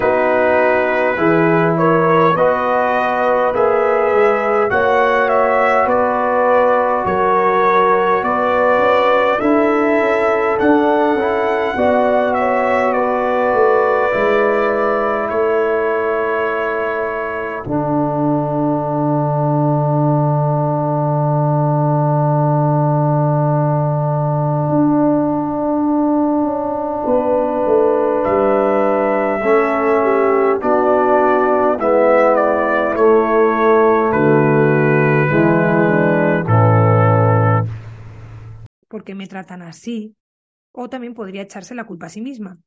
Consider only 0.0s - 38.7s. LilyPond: <<
  \new Staff \with { instrumentName = "trumpet" } { \time 4/4 \tempo 4 = 51 b'4. cis''8 dis''4 e''4 | fis''8 e''8 d''4 cis''4 d''4 | e''4 fis''4. e''8 d''4~ | d''4 cis''2 fis''4~ |
fis''1~ | fis''1 | e''2 d''4 e''8 d''8 | cis''4 b'2 a'4 | }
  \new Staff \with { instrumentName = "horn" } { \time 4/4 fis'4 gis'8 ais'8 b'2 | cis''4 b'4 ais'4 b'4 | a'2 d''8 cis''8 b'4~ | b'4 a'2.~ |
a'1~ | a'2. b'4~ | b'4 a'8 g'8 fis'4 e'4~ | e'4 fis'4 e'8 d'8 cis'4 | }
  \new Staff \with { instrumentName = "trombone" } { \time 4/4 dis'4 e'4 fis'4 gis'4 | fis'1 | e'4 d'8 e'8 fis'2 | e'2. d'4~ |
d'1~ | d'1~ | d'4 cis'4 d'4 b4 | a2 gis4 e4 | }
  \new Staff \with { instrumentName = "tuba" } { \time 4/4 b4 e4 b4 ais8 gis8 | ais4 b4 fis4 b8 cis'8 | d'8 cis'8 d'8 cis'8 b4. a8 | gis4 a2 d4~ |
d1~ | d4 d'4. cis'8 b8 a8 | g4 a4 b4 gis4 | a4 d4 e4 a,4 | }
>>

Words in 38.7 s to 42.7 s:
¿Por qué me tratan así? O también podría echarse la culpa a sí misma.